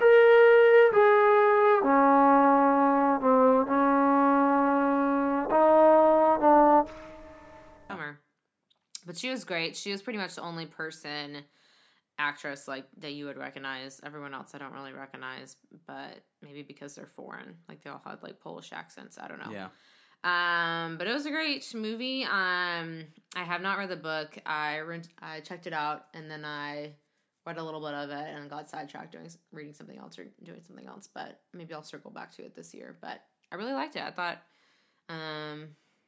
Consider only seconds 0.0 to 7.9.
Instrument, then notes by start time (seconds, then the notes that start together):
trombone
0.00 A#4
0.92 G#4
1.82 C#4
3.20 C4
3.66 C#4
5.51 D#4
6.40 D4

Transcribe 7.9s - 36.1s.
bummer. But she was great. She was pretty much the only person actress like that you would recognize. Everyone else I don't really recognize, but maybe because they're foreign. Like they all had like Polish accents. I don't know. Yeah, Um, but it was a great movie. Um, I have not read the book. I rent, I checked it out and then I read a little bit of it and got sidetracked doing reading something else or doing something else. But maybe I'll circle back to it this year. But I really liked it. I thought, um,